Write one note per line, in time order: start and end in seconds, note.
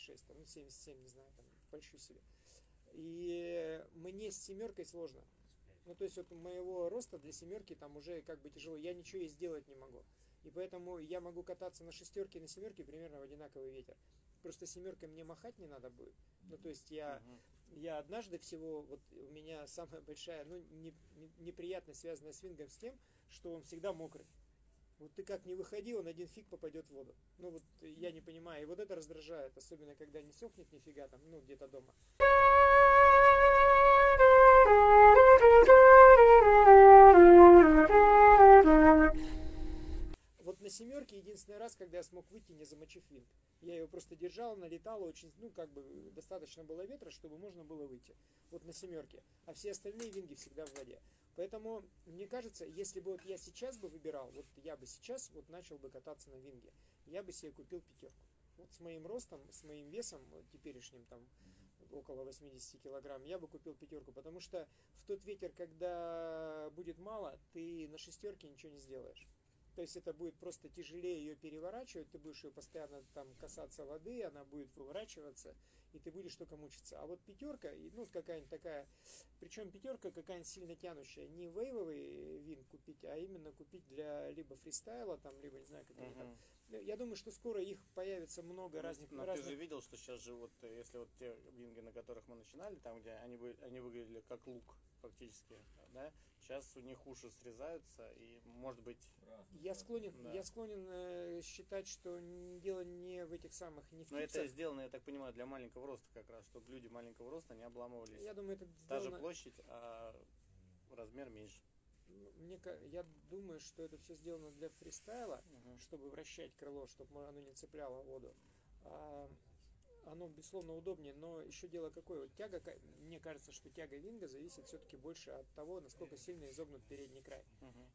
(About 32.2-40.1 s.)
32.20 34.18 C#5
34.18 34.65 C5
34.65 35.14 G#4
35.14 35.39 C5
35.40 35.64 A#4
35.67 36.16 C5
36.16 36.41 A#4
36.41 36.65 G#4
36.65 37.13 G4
37.13 37.62 F4
37.62 37.87 D#4
37.89 38.38 G#4
38.38 38.62 G4
38.64 39.13 D#4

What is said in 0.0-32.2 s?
шесть, там, ну, 77, не знаю, там, большой себе. И мне с семеркой сложно. Ну, то есть вот моего роста для семерки там уже как бы тяжело. Я ничего и сделать не могу. И поэтому я могу кататься на шестерке и на семерке примерно в одинаковый ветер. Просто семеркой мне махать не надо будет. Ну, то есть я, Мгм. Я однажды всего, вот у меня самая большая, ну, не- не- неприятность, связанная с вингом, с тем, что он всегда мокрый. Вот ты как не выходи, он один фиг попадет в воду. Ну вот я не понимаю. И вот это раздражает, особенно когда не сохнет нифига там, ну где-то дома.